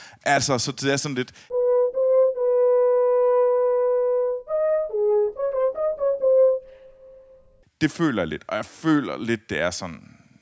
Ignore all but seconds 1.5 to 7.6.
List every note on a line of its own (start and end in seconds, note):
1.50 1.93 B4
1.93 2.35 C5
2.35 4.47 B4
4.47 4.89 D#5
4.89 5.32 G#4
5.35 5.52 C#5
5.52 5.74 C5
5.75 5.96 D#5
5.97 6.18 C#5
6.20 6.63 C5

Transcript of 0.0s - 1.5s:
Altså, så det er sådan lidt,